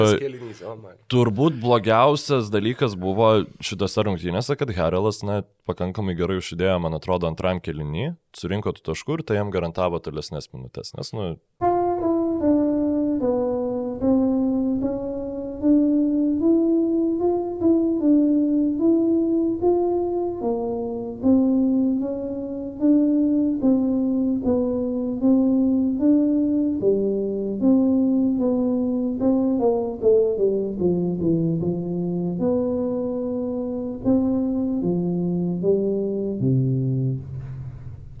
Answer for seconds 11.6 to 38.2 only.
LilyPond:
\new Staff \with { instrumentName = "tuba" } { \time 4/4 \tempo 4 = 75 f'8 e'8 d'4 b4 c'4 | cis'4 d'4 e'4 f'8 e'8 | d'4 e'4 f'4 ais4 | c'4 cis'4 d'4 c'4 |
b4 c'4 d'4 g4 | c'4 b4 c'8 ais8 a8 g8 | f8 e8 f4 b2 | c'4 f4 g4 c4 | }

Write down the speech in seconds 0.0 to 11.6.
kelinys, oh turbūt blogiausias dalykas buvo šitose rungtynėse, kad Harelas, na, pakankamai gerai užsidėjo, man atrodo, antram kelinį, surinko tų taškų ir tai jam garantavo tolesnės minutės, nes, nu,